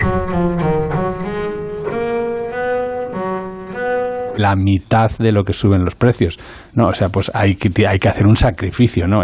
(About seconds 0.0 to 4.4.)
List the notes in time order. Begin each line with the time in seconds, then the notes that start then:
0.01 F#3
0.31 F3
0.61 D#3
0.94 F#3
1.23 G#3
1.91 A#3
2.51 B3
3.12 F#3
3.73 B3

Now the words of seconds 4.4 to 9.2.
la mitad de lo que suben los precios. No, o sea, pues hay que, hay que hacer un sacrificio, ¿no?